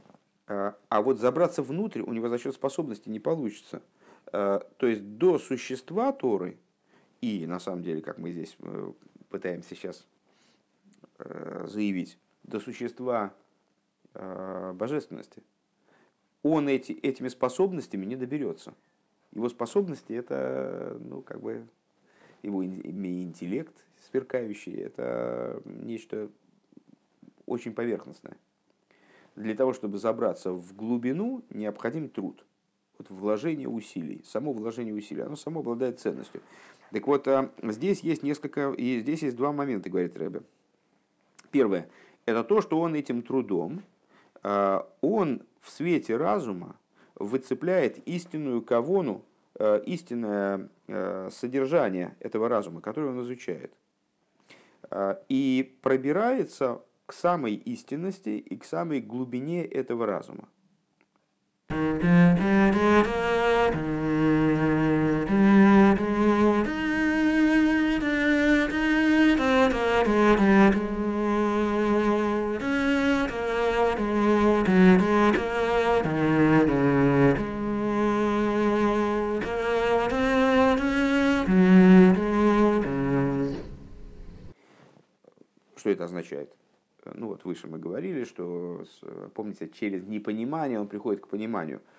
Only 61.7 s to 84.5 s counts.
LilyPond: \new Staff \with { instrumentName = "cello" } { \time 4/4 \tempo 4 = 88 dis8 f8 g8 gis8 ais4 dis4~ | dis4~ dis16 g4 gis4 dis'8.~ | dis'4~ dis'16 d'4 dis'4 c'8 ais16~ | ais16 gis8 g8 gis2~ gis8. |
cis'4 ais4 gis4 fis8 gis8 | ais4 dis4 cis4 gis4~ | gis2 ais4 c'4 | cis'4 fis4 gis4 cis4 | }